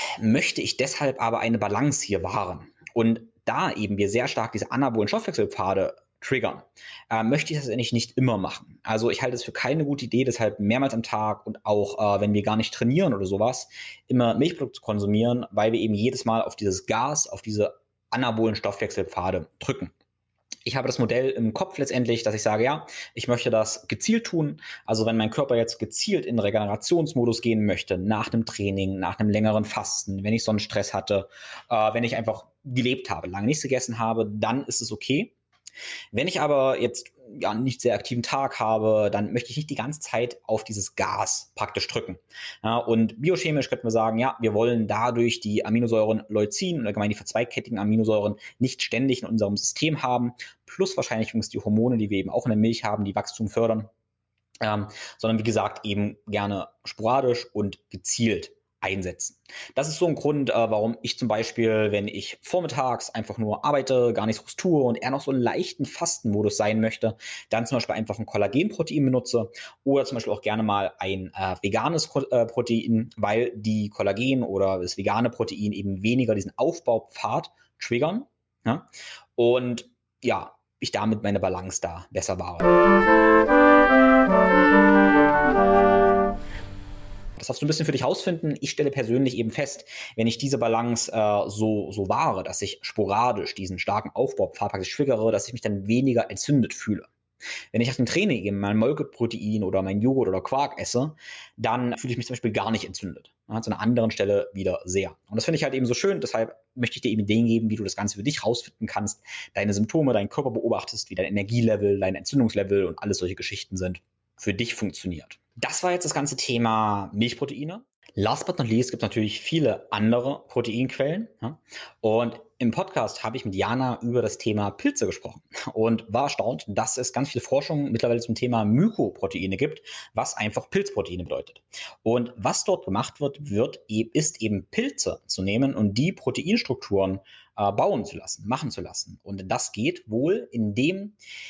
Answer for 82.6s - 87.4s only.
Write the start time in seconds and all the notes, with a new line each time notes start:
82.60 F3 F4 A4 D5
82.84 G3
83.03 A3 E4 C5
83.46 B3 D4 G4 D5
83.87 C4 E5
84.26 F#3 A3 A4 D5
84.48 D4 C5
84.69 G3 A#4
84.93 G4
85.12 D3 A4
85.32 F#4
85.43 C4
85.50 G2 A#3 D4 G4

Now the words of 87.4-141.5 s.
Das darfst du ein bisschen für dich rausfinden. Ich stelle persönlich eben fest, wenn ich diese Balance äh, so, so wahre, dass ich sporadisch diesen starken Aufbaupfad praktisch triggere, dass ich mich dann weniger entzündet fühle. Wenn ich nach dem Training eben mein Molkeprotein oder mein Joghurt oder Quark esse, dann fühle ich mich zum Beispiel gar nicht entzündet. Ja, zu einer anderen Stelle wieder sehr. Und das finde ich halt eben so schön. Deshalb möchte ich dir eben Ideen geben, wie du das Ganze für dich rausfinden kannst, deine Symptome, deinen Körper beobachtest, wie dein Energielevel, dein Entzündungslevel und alles solche Geschichten sind, für dich funktioniert. Das war jetzt das ganze Thema Milchproteine. Last but not least gibt es natürlich viele andere Proteinquellen. Und im Podcast habe ich mit Jana über das Thema Pilze gesprochen und war erstaunt, dass es ganz viele Forschungen mittlerweile zum Thema Mykoproteine gibt, was einfach Pilzproteine bedeutet. Und was dort gemacht wird, wird e-, ist eben Pilze zu nehmen und die Proteinstrukturen äh, bauen zu lassen, machen zu lassen. Und das geht wohl, indem